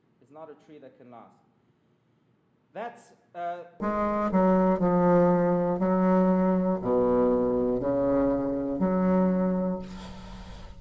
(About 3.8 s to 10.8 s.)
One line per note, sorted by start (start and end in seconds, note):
3.80 4.30 G#3
4.31 4.79 F#3
4.79 5.79 F3
5.79 6.79 F#3
6.81 7.80 B2
7.80 8.79 C#3
8.79 9.79 F#3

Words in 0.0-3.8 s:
is not a tree that can last. That's uh,